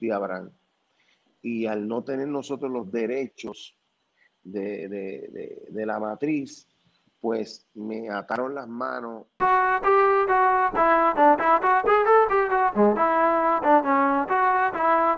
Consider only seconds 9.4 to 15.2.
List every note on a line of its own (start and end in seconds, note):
9.40 9.82 F#4
9.83 10.28 G4
10.28 10.72 F#4
10.76 11.16 E4
11.16 11.38 D4
11.39 11.61 E4
11.62 11.84 F#4
11.86 12.05 G#4
12.05 12.27 A4
12.29 12.50 G4
12.50 12.72 F#4
12.75 12.96 G#3
12.96 13.62 E4
13.63 13.83 D4
13.83 14.28 C#4
14.28 14.73 F#4
14.73 15.18 E4